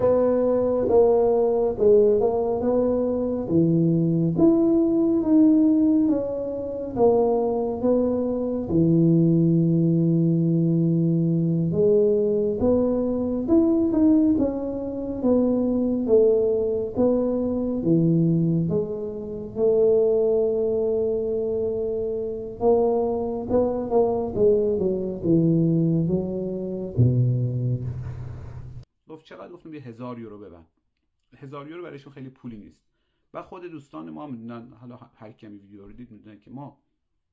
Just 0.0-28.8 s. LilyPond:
\new Staff \with { instrumentName = "tuba" } { \time 4/4 \tempo 4 = 69 b4 ais4 gis8 ais8 b4 | e4 e'4 dis'4 cis'4 | ais4 b4 e2~ | e4. gis4 b4 e'8 |
dis'8 cis'4 b4 a4 b8~ | b8 e4 gis4 a4.~ | a2 ais4 b8 ais8 | gis8 fis8 e4 fis4 b,4 | }